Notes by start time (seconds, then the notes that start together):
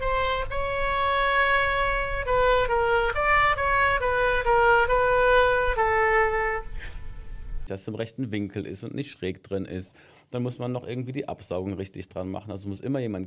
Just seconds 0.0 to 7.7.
0.00 C5
0.50 C#5
2.26 B4
2.68 A#4
3.15 D5
3.56 C#5
4.00 B4
4.44 A#4
4.88 B4
5.76 A4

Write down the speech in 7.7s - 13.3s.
dass es im rechten Winkel ist und nicht schräg drin ist. Dann muss man noch irgendwie die Absaugung richtig dran machen. Also es muss immer jemand